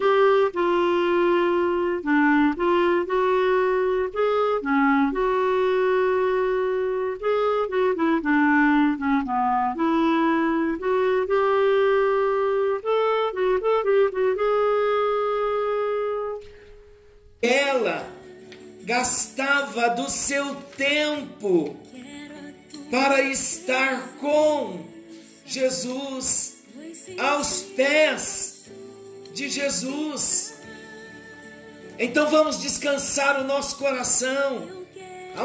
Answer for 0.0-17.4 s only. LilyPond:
\new Staff \with { instrumentName = "clarinet" } { \time 4/4 \tempo 4 = 117 g'4 f'2. | d'4 f'4 fis'2 | gis'4 cis'4 fis'2~ | fis'2 gis'4 fis'8 e'8 |
d'4. cis'8 b4 e'4~ | e'4 fis'4 g'2~ | g'4 a'4 fis'8 a'8 g'8 fis'8 | gis'1 | }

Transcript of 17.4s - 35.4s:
ela gastava do seu tempo para estar com Jesus, aos pés de Jesus. Então vamos descansar o nosso coração. Há